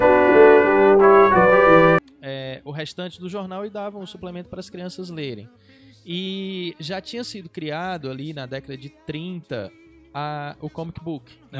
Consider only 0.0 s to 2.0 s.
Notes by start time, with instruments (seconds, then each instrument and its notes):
0.00 tuba B3, trombone D4, horn F#4, trumpet B4
0.33 tuba A3
0.64 tuba G3, horn G4
1.00 trombone E4, trumpet C#5
1.31 tuba F#3, trombone F#4, horn B4, trumpet D5
1.51 trombone G4
1.66 tuba E3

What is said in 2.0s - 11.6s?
é, o restante do jornal e davam o suplemento para as crianças lerem. E já tinha sido criado ali na década de 30 a, o comic book, né?